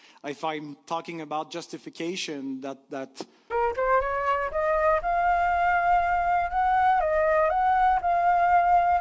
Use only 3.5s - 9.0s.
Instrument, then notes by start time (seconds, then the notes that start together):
flute
3.50 A#4
3.76 C5
4.00 C#5
4.51 D#5
5.02 F5
6.50 F#5
7.00 D#5
7.49 F#5
8.01 F5